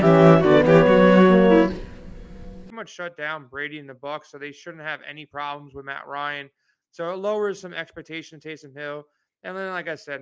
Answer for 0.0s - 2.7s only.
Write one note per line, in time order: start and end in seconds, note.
0.00 0.43 E3
0.00 0.42 C#4
0.00 0.40 G4
0.00 0.42 E5
0.40 0.64 D3
0.40 1.25 B3
0.40 0.60 F#4
0.40 0.63 D5
0.64 0.85 E3
0.64 0.86 G4
0.64 1.70 C#5
0.87 1.69 F#3
0.87 1.49 F#4
1.28 1.69 A#3
1.49 1.69 E4